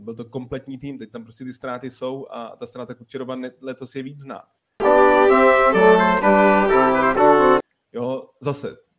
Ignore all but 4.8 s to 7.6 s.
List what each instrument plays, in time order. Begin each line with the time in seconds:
4.80 bassoon B3, trombone D4, violin G4, trumpet D5
5.28 trombone C4, bassoon C4, trumpet E5
5.71 bassoon F#3, violin A4, trumpet D5
5.77 trombone A3
5.99 trumpet C5
6.20 bassoon G3, trombone D4, violin G4, trumpet B4
6.69 bassoon C3, trombone E4, trumpet A4
6.93 trumpet B4
7.02 trumpet C5
7.15 bassoon D3, trombone D4, violin F#4, trumpet A4
7.37 trombone C4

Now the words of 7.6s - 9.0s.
Jo, zase,